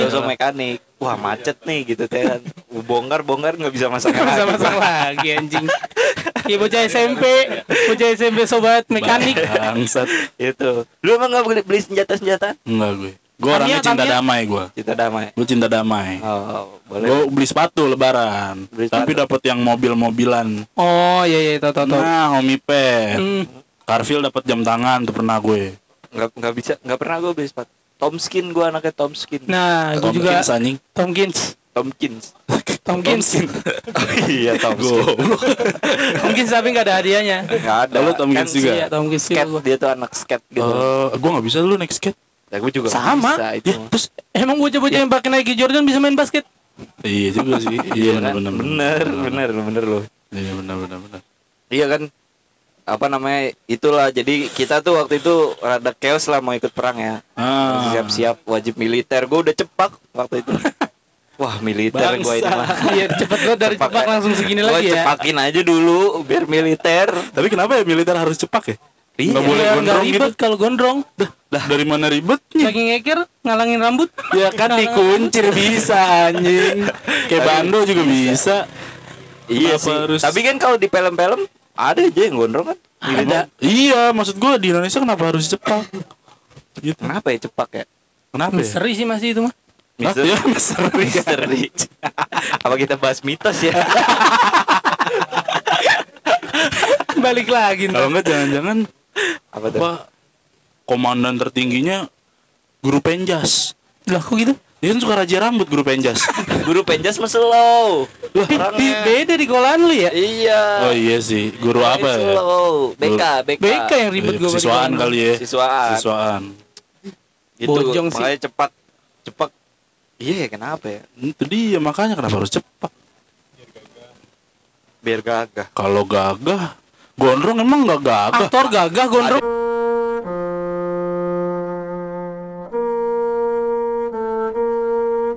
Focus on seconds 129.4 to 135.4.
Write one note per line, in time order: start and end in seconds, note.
129.40 130.21 A#3
130.23 132.70 F3
132.70 134.11 A#3
134.11 134.52 A3
134.53 135.35 A#3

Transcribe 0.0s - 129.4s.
sosok mekanik wah macet nih gitu teh kan Gua bongkar bongkar nggak bisa masang Nggak bisa masang lagi anjing. Iya bocah SMP, bocah SMP sobat mekanik. Bangsat. itu lu emang nggak beli, beli senjata senjata Enggak gue. Gue orangnya cinta damai gue. kita damai Gue cinta damai. oh boleh Gue beli sepatu lebaran. Beli Tapi sepatu. dapat yang mobil-mobilan. Oh iya iya tahu tahu. Nah, homie pet. Hmm. Carville dapat jam tangan tuh pernah gue. Nggak nggak bisa nggak pernah gue beli sepatu Tomskin gue anaknya Tomskin Nah, gue juga Tomkins, anjing. Tomkins. Tomkins Tomkins. oh iya Tomskin Goblok. Tomkins tapi nggak ada hadiahnya. nggak ada Lalu Tomkins Kan juga? Iya, Tomkins juga skate gua. dia tuh anak skate gitu Eh, gue nggak bisa lu naik skate. ya gue juga Sama. bisa itu Ya, terus Emang bocah-bocah yang pakai Nike Jordan bisa main basket? iya juga sih. Iya benar benar. bener bener bener loh Iya benar benar benar. Iya kan apa namanya itulah jadi kita tuh waktu itu rada chaos lah mau ikut perang ya Ah. siap-siap wajib militer gue udah cepak waktu itu wah militer gue ini mah Iya, cepet banget dari Cepak cepak ya. langsung segini Gua lagi ya. cepakin aja dulu biar militer Tapi kenapa ya militer harus cepak ya? Iya. Nggak boleh gondrong gitu. ribet kalau gondrong. Lah, dari mana ribetnya? Lagi ngeker, ngalangin rambut. Ya kan dikuncir bisa anjing. Kayak bando juga bisa. iya Kenapa sih harus- tapi kan kalau di film-film ada aja yang gondrong kan Ada. Iya, maksud gua di Indonesia kenapa harus cepak? Gitu. kenapa ya cepak ya Kenapa ya? Misteri sih masih itu mah. Hah? Mister- Ya, misteri. misteri apa kita bahas mitos ya Balik lagi Kalau enggak jangan-jangan apa tuh apa komandan tertingginya guru penjas. Lah kok gitu? Dia kan suka raja rambut guru penjas. guru penjas mah slow Lah, Di, beda di kolan lu ya? iya oh iya sih, guru apa ya? slow BK BK BK yang ribet gue Siswaan kali ya. siswaan Siswaan. gitu Bojong sih. makanya cepat cepat iya ya, kenapa ya Itu dia makanya kenapa harus cepak? biar gagah Kalau gagah, gondrong emang nggak gagah. Aktor gagah gondrong.